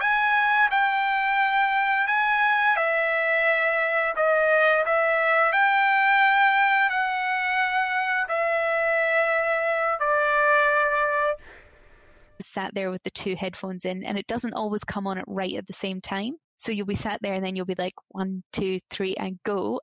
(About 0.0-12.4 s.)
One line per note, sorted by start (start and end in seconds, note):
0.00 0.69 G#5
0.70 2.07 G5
2.07 2.76 G#5
2.76 4.14 E5
4.16 4.85 D#5
4.85 5.52 E5
5.52 6.89 G5
6.89 8.27 F#5
8.28 9.99 E5
9.99 11.37 D5